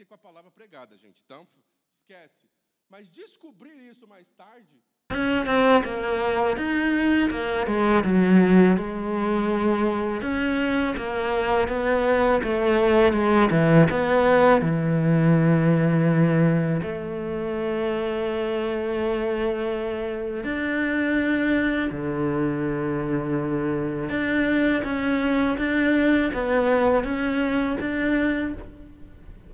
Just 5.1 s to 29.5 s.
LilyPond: \new Staff \with { instrumentName = "cello" } { \time 4/4 \tempo 4 = 82 cis'8 c'8 ais4 dis'4 ais8 gis8 | fis4 gis2 cis'4 | ais4 b4 a4 gis8 e8 | b4 e2. |
a1~ | a4 d'2 d4~ | d2 d'4 cis'4 | d'4 b4 cis'4 d'4 | }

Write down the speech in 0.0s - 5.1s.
com a palavra pregada, gente. Então, esquece. Mas descobrir isso mais tarde